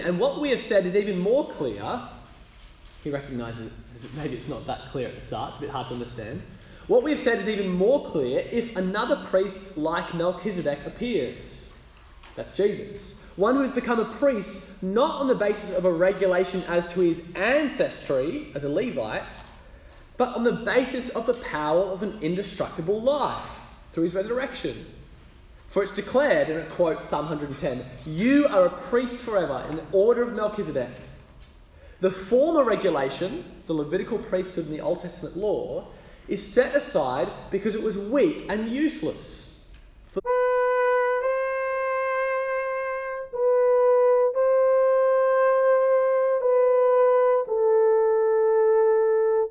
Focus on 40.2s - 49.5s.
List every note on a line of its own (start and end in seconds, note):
40.25 41.22 B4
41.22 43.28 C5
43.32 44.34 B4
44.34 46.41 C5
46.41 47.44 B4
47.47 49.51 A4